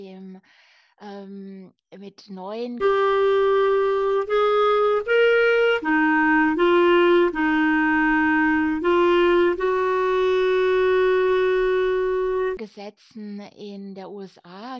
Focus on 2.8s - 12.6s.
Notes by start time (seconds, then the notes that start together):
2.80 G4
4.27 G#4
5.06 A#4
5.81 D#4
6.56 F4
7.32 D#4
8.81 F4
9.56 F#4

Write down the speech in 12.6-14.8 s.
Gesetzen in der USA,